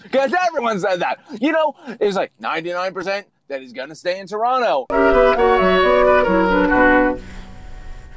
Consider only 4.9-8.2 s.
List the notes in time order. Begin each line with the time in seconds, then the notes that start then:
4.90 C#4 G4 A#4 E5
5.11 B3 B4
5.36 A#3 F#4 C#5 F#5
5.57 F#3 E5
5.81 B3 D5
6.06 B4
6.23 F#3 E4 A#4 C#5
6.48 D4 B4
6.69 B2 F#4